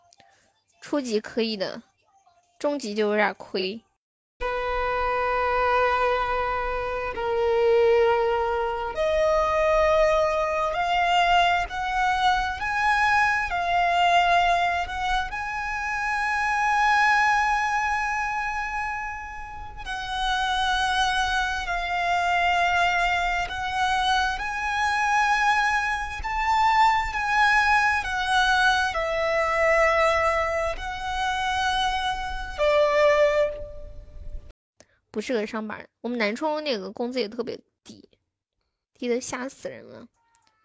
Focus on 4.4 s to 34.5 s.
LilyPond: \new Staff \with { instrumentName = "violin" } { \time 4/4 \tempo 4 = 66 b'2. ais'4~ | ais'4 dis''2 f''4 | fis''4 gis''4 f''4. fis''8 | gis''1~ |
gis''4 fis''2 f''4~ | f''4 fis''4 gis''2 | a''4 gis''4 fis''4 e''4~ | e''4 fis''2 d''4 | }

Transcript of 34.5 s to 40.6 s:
不适合上班。我们南充那个工资也特别低，低的吓死人了。